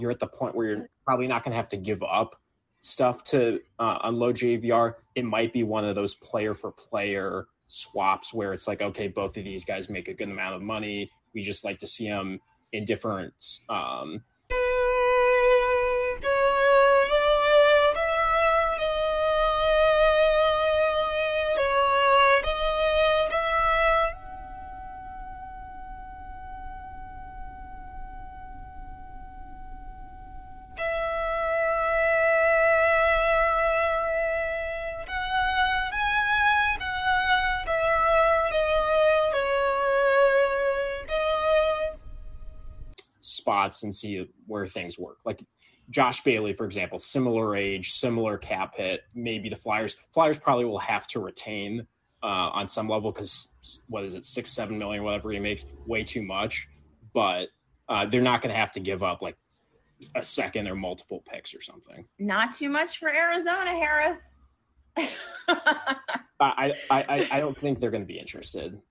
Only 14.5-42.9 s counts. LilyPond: \new Staff \with { instrumentName = "violin" } { \time 4/4 \tempo 4 = 70 b'2 cis''4 d''4 | e''4 dis''2.~ | dis''16 cis''4 dis''4 e''4 fis''8.~ | fis''1~ |
fis''2. e''4~ | e''1 | fis''4 gis''4 fis''4 e''4 | dis''4 cis''2 dis''4 | }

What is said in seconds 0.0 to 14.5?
you're at the point where you're probably not going to have to give up stuff to uh, unload JVR, it might be one of those player for player swaps where it's like, okay, both of these guys make a good amount of money. We just like to see them in different um,